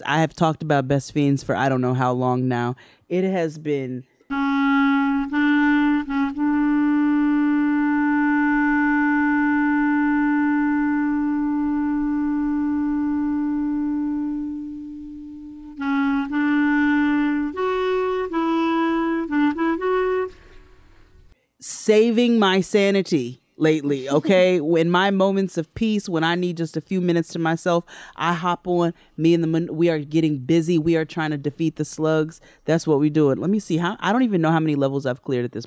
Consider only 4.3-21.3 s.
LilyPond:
\new Staff \with { instrumentName = "clarinet" } { \time 4/4 \tempo 4 = 120 cis'2 d'4. cis'8 | d'1~ | d'1~ | d'1~ |
d'1~ | d'2. cis'4 | d'2~ d'8 fis'4. | e'2 d'8 e'8 fis'4 | }